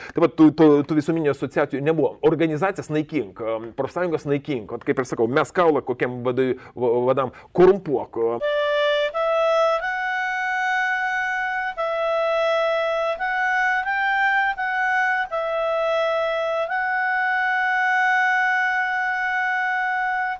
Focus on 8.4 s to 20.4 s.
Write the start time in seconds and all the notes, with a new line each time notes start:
8.40 D5
9.13 E5
9.80 F#5
11.76 E5
13.18 F#5
13.84 G5
14.56 F#5
15.30 E5
16.67 F#5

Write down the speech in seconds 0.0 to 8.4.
Taip pat tų, tų, tų visuomeninių asociacijų nebuvo. Organizacijas naikink, profsąjungos naikink, kaip ir sakau, mes kaulą kokiam vadai, vadam korumpuok,